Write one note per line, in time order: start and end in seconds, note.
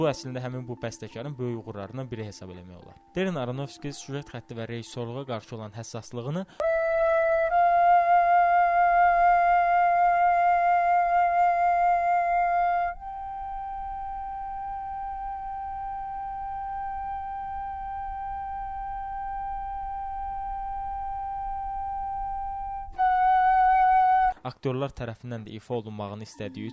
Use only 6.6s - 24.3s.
6.60 7.50 E5
7.50 12.93 F5
12.93 22.93 G5
22.96 24.32 F#5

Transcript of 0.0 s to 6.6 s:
bu əslində həmin bu bəstəkarın böyük uğurlarından biri hesab eləmək olar. Darren Aronofsky süjet xətti və rejissorluğa qarşı olan həssaslığını